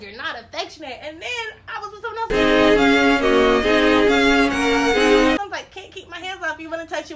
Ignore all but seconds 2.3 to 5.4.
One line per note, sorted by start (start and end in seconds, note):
2.30 2.73 C4
2.30 2.76 D#4
2.30 3.18 G#4
2.30 2.77 D#5
2.73 3.61 C#4
2.73 3.20 C#4
2.73 3.21 F5
3.20 3.64 A#3
3.20 3.62 F#4
3.20 4.08 D#5
3.62 4.06 C4
3.62 4.05 D#4
3.62 4.50 G#4
4.05 4.93 C#4
4.05 4.51 C#4
4.05 4.50 F5
4.50 4.94 A#3
4.50 4.93 A#4
4.50 5.37 F#5
4.93 5.37 C4
4.93 5.37 D#4
4.93 5.26 G#4
5.27 5.37 D#5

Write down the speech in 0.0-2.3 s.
You're not affectionate." And then I was with someone else.